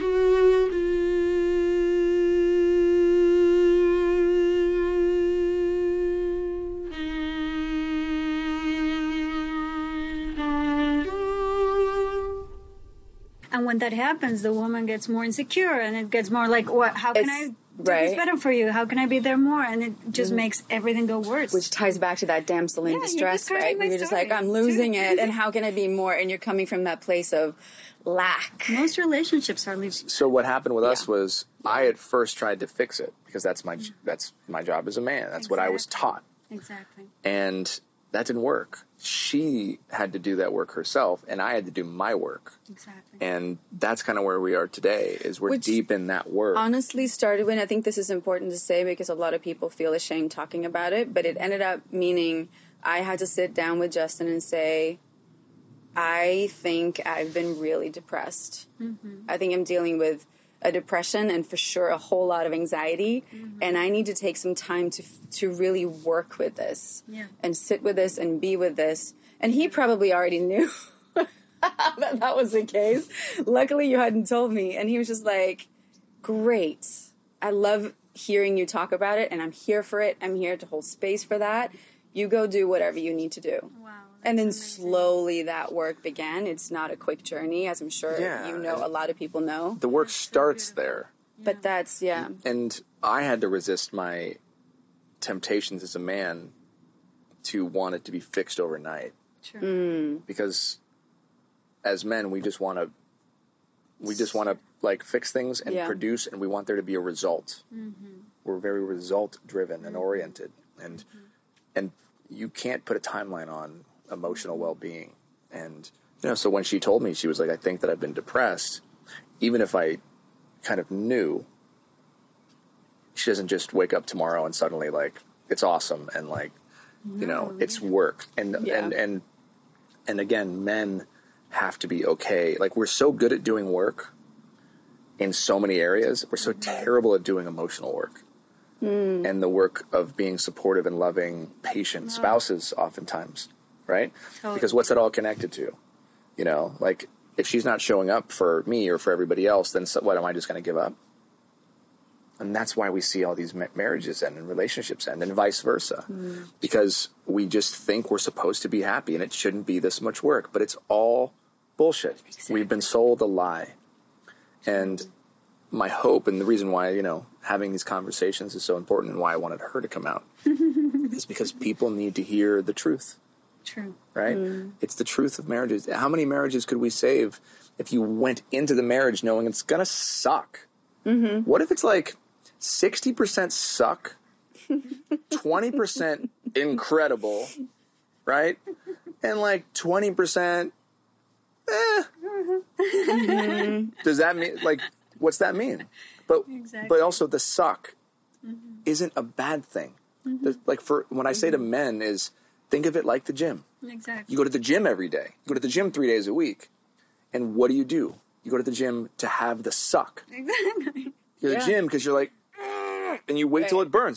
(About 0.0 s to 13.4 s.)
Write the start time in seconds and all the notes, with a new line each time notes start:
0.00 F#4
0.71 F4
6.91 D#4
10.37 D4
11.05 G4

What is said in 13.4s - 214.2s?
And when that happens, the woman gets more insecure, and it gets more like, "What? How can It's- I do right. this better for you? How can I be there more?" And it just mm. makes everything go worse. Which ties back to that damsel in Yeah, you're distress, right? my you're just like, I'm losing it, and how can I be more? And you're coming from that place of lack. most relationships are leaving. So what happened with us Yeah. was I at first tried to fix it because that's my that's my job as a man. That's what I was taught, Exactly. and that didn't work. She had to do that work herself, and I had to do my work. Exactly. And that's kind of where we are today. Is we're Which deep in that work. honestly started when I think this is important to say because a lot of people feel ashamed talking about it, but it ended up meaning I had to sit down with Justin and say, I think I've been really depressed. Mm-hmm. I think I'm dealing with a depression and for sure a whole lot of anxiety mm-hmm. and I need to take some time to to really work with this Yeah. and sit with this and be with this. And he probably already knew that that was the case. Luckily, you hadn't told me. And he was just like, great. I love hearing you talk about it, and I'm here for it. I'm here to hold space for that. You go do whatever you need to do. Wow. And then slowly that work began. It's not a quick journey, as I'm sure Yeah. you know, a lot of people know. the work starts there. But that's, yeah. and I had to resist my temptations as a man to want it to be fixed overnight Sure. Mm. because as men we just want to we just want to like fix things and Yeah. produce and we want there to be a result Mm-hmm. we're very result driven and oriented and and you can't put a timeline on emotional well-being. And you know so when she told me she was like i think that i've been depressed. Even if i kind of knew she doesn't just wake up tomorrow and suddenly like it's awesome and like you know it's work. And Yeah. and and and again men have to be okay. Like we're so good at doing work in so many areas. We're so terrible at doing emotional work. Hmm. And the work of being supportive and loving patient spouses oftentimes right? Totally. because what's it all connected to? You know like if she's not showing up for me or for everybody else then so, what am i just going to give up? And that's why we see all these ma- marriages end and relationships end and vice versa. Mm-hmm. Because we just think we're supposed to be happy and it shouldn't be this much work but it's all bullshit. We've been sold a lie. And my hope and the reason why you know having these conversations is so important and why i wanted her to come out is because people need to hear the truth True. right? Hmm. It's the truth of marriages. How many marriages could we save if you went into the marriage knowing it's gonna suck? Mm-hmm. What if it's like sixty percent suck, twenty percent incredible, right, and like twenty percent? Eh. Mm-hmm. Does that mean like what's that mean? But Exactly. but also the suck mm-hmm. isn't a bad thing. The- Like for when I say to men is think of it like the gym. Exactly. You go to the gym every day. You go to the gym three days a week. And what do you do? You go to the gym to have the suck. exactly. You go to the gym because you're like, and you wait till it burns.